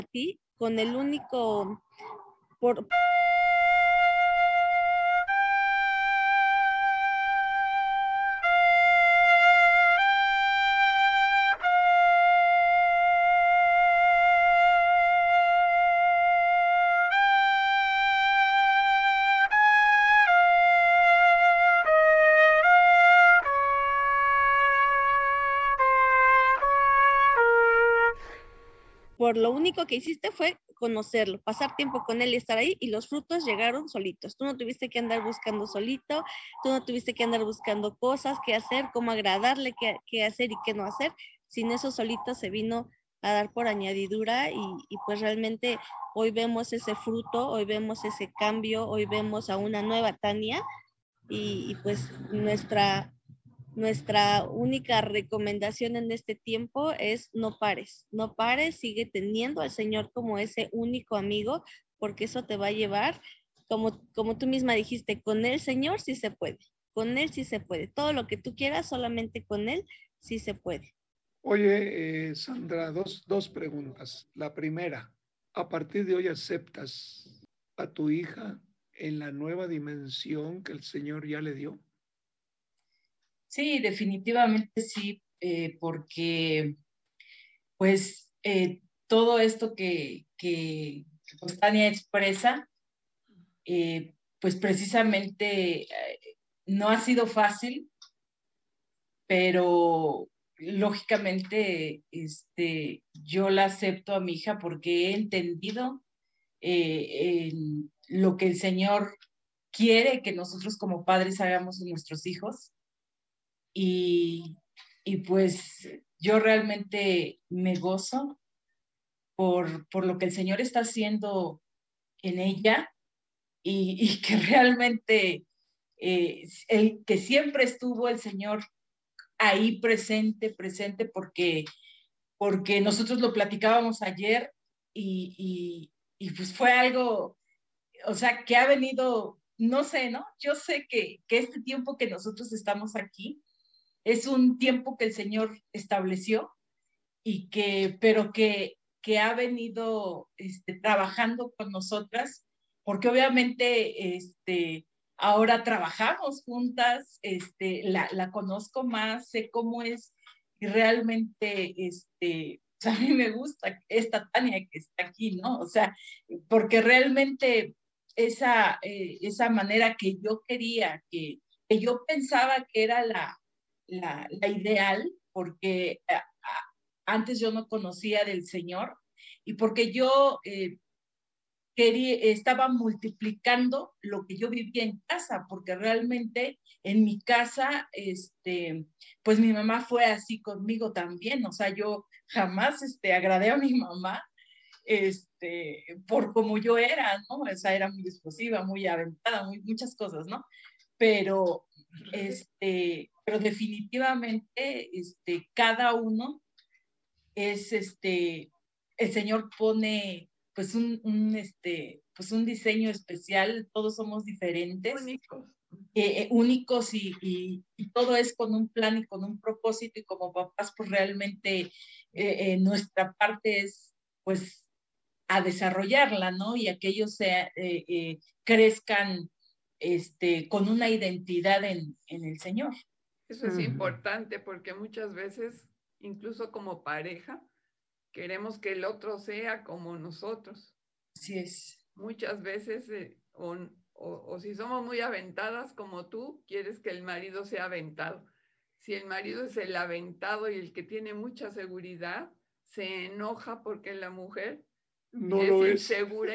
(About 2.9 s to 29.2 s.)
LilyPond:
\new Staff \with { instrumentName = "trumpet" } { \time 4/4 \tempo 4 = 76 f''2. g''4~ | g''2. f''4~ | f''4 g''2 f''4~ | f''1~ |
f''2 g''2~ | g''4 gis''4 f''2 | dis''4 f''4 cis''2~ | cis''4 c''4 cis''4 ais'4 | }